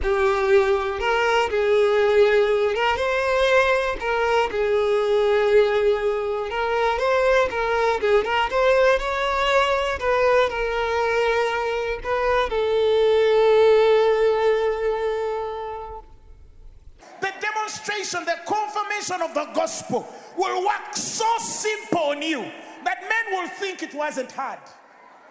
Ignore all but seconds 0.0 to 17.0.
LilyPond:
\new Staff \with { instrumentName = "violin" } { \time 4/4 \tempo 4 = 120 g'2 ais'4 gis'4~ | gis'4. ais'8 c''2 | ais'4 gis'2.~ | gis'4 ais'4 c''4 ais'4 |
gis'8 ais'8 c''4 cis''2 | b'4 ais'2. | b'4 a'2.~ | a'1 | }